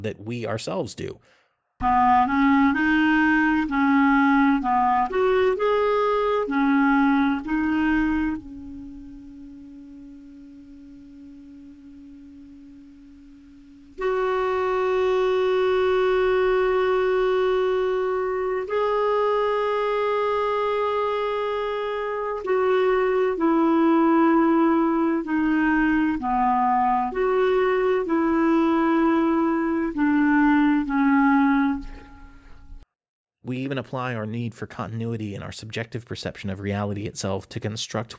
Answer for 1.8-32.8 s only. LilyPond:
\new Staff \with { instrumentName = "clarinet" } { \time 4/4 \tempo 4 = 64 b8 cis'8 dis'4 cis'4 b8 fis'8 | gis'4 cis'4 dis'4 cis'4~ | cis'1~ | cis'4 fis'2.~ |
fis'2 gis'2~ | gis'2 fis'4 e'4~ | e'4 dis'4 b4 fis'4 | e'2 d'4 cis'4 | }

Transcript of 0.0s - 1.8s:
that we ourselves do.